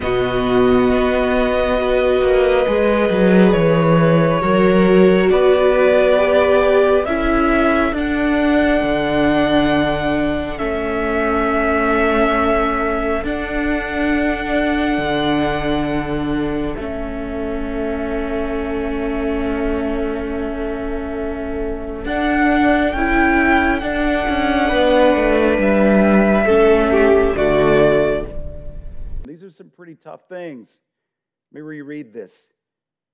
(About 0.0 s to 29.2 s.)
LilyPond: <<
  \new Staff \with { instrumentName = "violin" } { \time 4/4 \tempo 4 = 68 dis''1 | cis''2 d''2 | e''4 fis''2. | e''2. fis''4~ |
fis''2. e''4~ | e''1~ | e''4 fis''4 g''4 fis''4~ | fis''4 e''2 d''4 | }
  \new Staff \with { instrumentName = "violin" } { \time 4/4 fis'2 b'2~ | b'4 ais'4 b'2 | a'1~ | a'1~ |
a'1~ | a'1~ | a'1 | b'2 a'8 g'8 fis'4 | }
  \new Staff \with { instrumentName = "viola" } { \time 4/4 b2 fis'4 gis'4~ | gis'4 fis'2 g'4 | e'4 d'2. | cis'2. d'4~ |
d'2. cis'4~ | cis'1~ | cis'4 d'4 e'4 d'4~ | d'2 cis'4 a4 | }
  \new Staff \with { instrumentName = "cello" } { \time 4/4 b,4 b4. ais8 gis8 fis8 | e4 fis4 b2 | cis'4 d'4 d2 | a2. d'4~ |
d'4 d2 a4~ | a1~ | a4 d'4 cis'4 d'8 cis'8 | b8 a8 g4 a4 d4 | }
>>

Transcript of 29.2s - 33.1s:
These are some pretty tough things. Let me reread this.